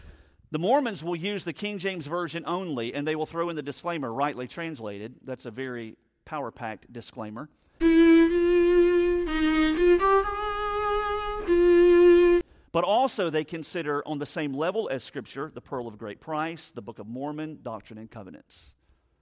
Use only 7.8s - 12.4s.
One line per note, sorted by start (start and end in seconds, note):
7.81 8.30 E4
8.30 9.26 F4
9.26 9.75 D#4
9.76 9.99 F4
9.99 10.23 G4
10.23 11.45 G#4
11.47 12.41 F4